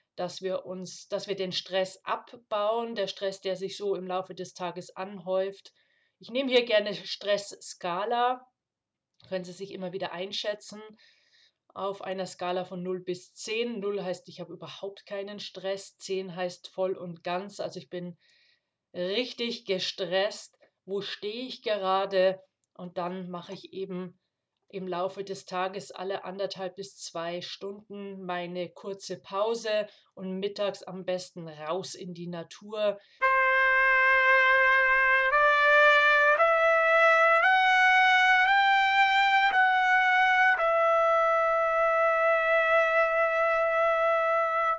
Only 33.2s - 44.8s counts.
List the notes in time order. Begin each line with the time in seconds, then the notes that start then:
33.21 C5
35.31 D5
36.38 E5
37.42 F#5
38.46 G5
39.52 F#5
40.57 E5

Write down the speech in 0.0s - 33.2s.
dass wir uns, dass wir den Stress abbauen, der Stress, der sich so im Laufe des Tages anhäuft. Ich nehme hier gerne Stressskala können Sie sich immer wieder einschätzen auf einer Skala von 0 bis 10. 0 heißt, ich habe überhaupt keinen Stress. 10 heißt voll und ganz. Also ich bin richtig gestresst. Wo stehe ich gerade? Und dann mache ich eben im Laufe des Tages alle anderthalb bis zwei Stunden meine kurze Pause und mittags am besten raus in die Natur.